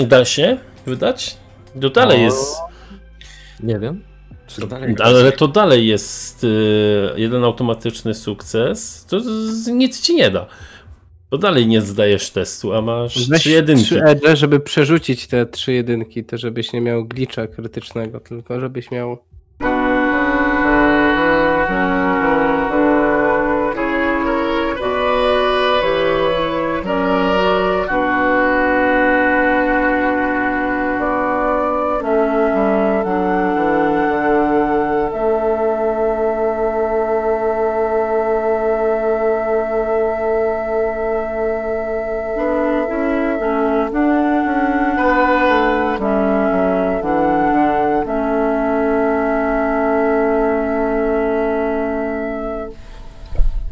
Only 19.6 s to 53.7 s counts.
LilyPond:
<<
  \new Staff \with { instrumentName = "flute" } { \time 4/4 \tempo 4 = 58 b'2 ais'4 b'4 | cis''4 d''4 cis''4 d''4 | b'2. d''4 | e''4 fis''2 e''4~ |
e''1~ | e''2.~ e''8 fis''8~ | fis''4. e''4 fis''4 e''8~ | e''1 | }
  \new Staff \with { instrumentName = "oboe" } { \time 4/4 fis'1 | gis'8 ais'8 b'2 ais'4 | fis'1 | a'1~ |
a'1~ | a'1~ | a'8 b'4 a'2~ a'8~ | a'1 | }
  \new Staff \with { instrumentName = "clarinet" } { \time 4/4 d'2 cis'4 d'4 | e'4 fis'4 g'8 e'8 cis'8 fis'8 | d'1 | cis'4 d'2 cis'4~ |
cis'1~ | cis'2 d'8 e'8 cis'8 d'8~ | d'4. cis'4 d'4 cis'8~ | cis'1 | }
  \new Staff \with { instrumentName = "bassoon" } { \time 4/4 b,8 cis8 d8 e8 fis8 e8 d4 | cis4 b,4 e4 fis4 | b,2. b4 | a8 g8 fis8 e8 d4 a4~ |
a1~ | a2 b8 cis'8 a8 d'8 | cis'8 b8 a8 g8 fis8 e8 d8 a8~ | a1 | }
>>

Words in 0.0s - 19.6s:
I da się wydać? To dalej No. jest. Nie wiem. To dalej Ale to dalej jest y, jeden automatyczny sukces. To nic ci nie da. Bo dalej nie zdajesz testu, a masz Weź trzy jedynki. trzy edge, żeby przerzucić te trzy jedynki, to żebyś nie miał glitcha krytycznego, tylko żebyś miał